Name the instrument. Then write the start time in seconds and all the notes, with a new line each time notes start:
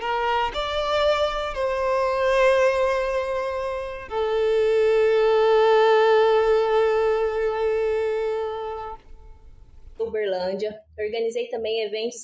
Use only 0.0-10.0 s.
violin
0.00 A#4
0.53 D5
1.54 C5
4.08 A4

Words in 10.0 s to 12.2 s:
Uberlândia. Organizei também eventos